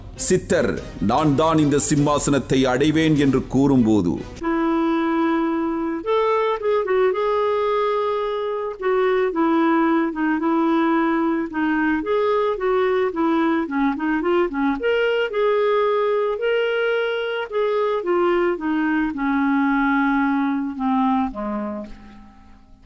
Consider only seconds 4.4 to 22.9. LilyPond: \new Staff \with { instrumentName = "clarinet" } { \time 4/4 \tempo 4 = 110 e'2. a'4 | gis'8 fis'8 gis'2. | fis'4 e'4. dis'8 e'4~ | e'4 dis'4 gis'4 fis'4 |
e'4 cis'8 dis'8 f'8 cis'8 ais'4 | gis'2 ais'2 | gis'4 f'4 dis'4 cis'4~ | cis'2 c'4 gis4 | }